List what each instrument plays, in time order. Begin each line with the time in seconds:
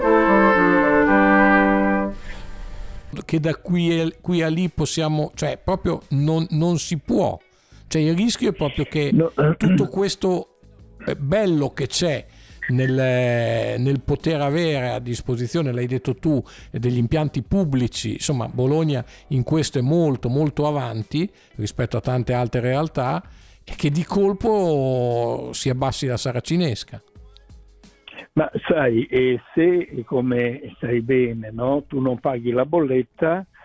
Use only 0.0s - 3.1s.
0.00 bassoon A3, clarinet E4, oboe A4, flute C5
0.26 bassoon G3
0.53 bassoon F3, clarinet D4
0.80 bassoon D3
1.05 bassoon G3, oboe G4, flute B4